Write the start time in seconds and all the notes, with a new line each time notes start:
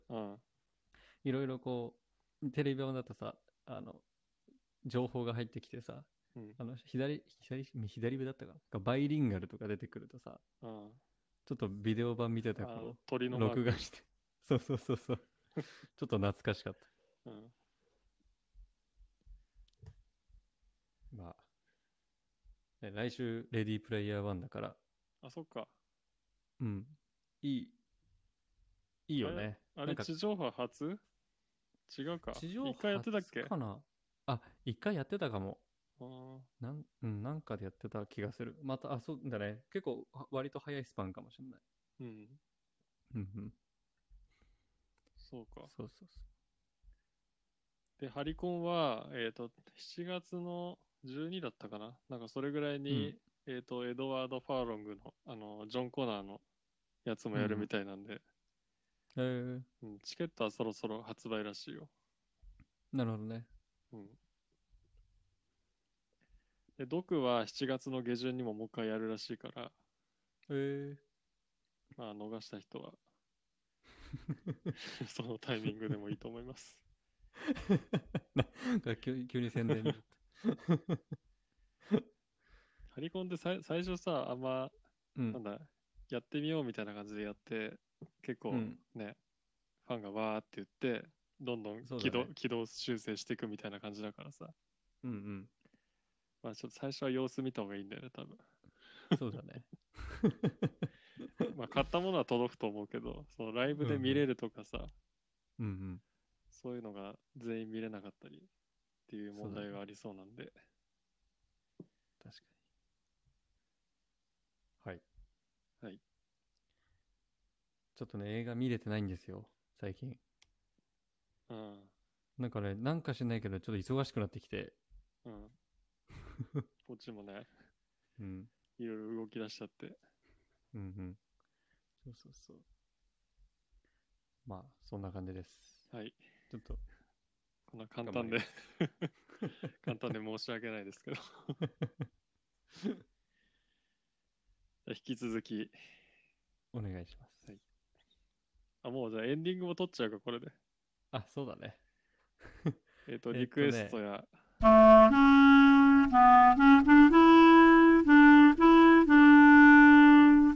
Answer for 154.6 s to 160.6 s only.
154.62 A3
155.10 C#4
156.10 B3
156.56 C#4
156.85 D4
157.10 E4
158.04 D4
158.57 E4
159.06 D4